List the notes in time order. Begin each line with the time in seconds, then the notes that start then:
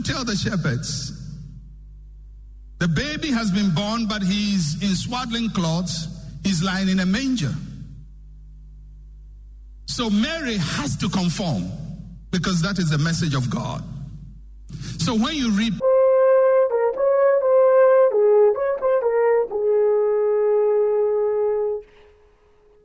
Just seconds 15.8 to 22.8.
15.80 C5
16.70 A#4
16.96 C#5
17.41 C5
18.11 G#4
18.54 C#5
18.80 C5
19.02 A#4
19.50 G#4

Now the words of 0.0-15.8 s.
tell the shepherds the baby has been born, but he's in swaddling cloths, he's lying in a manger. So Mary has to conform because that is the message of God. So when you read